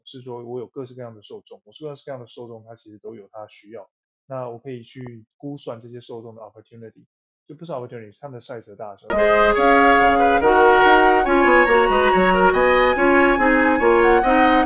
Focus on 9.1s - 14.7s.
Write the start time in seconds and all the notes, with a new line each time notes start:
9.10 G#3 G#4 D#5
9.17 C5
9.54 C#4 C#5 F5
10.00 C#3
10.18 B4
10.40 D#3 F#4 A#4 F#5
10.84 D#4
11.24 C#4 F4 C#5 G#5
11.44 B3
11.65 A#3 F#4 A#5
11.89 G#3 B4
12.12 F#3 C#5
12.34 A#4
12.52 B3 D#5 G#5
12.95 C#4 F4 C#5
13.37 C4 D#4 G#4
13.79 A#3 F4 C#5
14.01 F#5
14.22 C4 D#4 D#5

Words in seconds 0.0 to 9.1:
是说我有各式各样的受众，我各式各样的受众，它其实都有它的需要。那我可以去估算这些受众的 opportunity，就不是 opportunity，它的 size 的大小。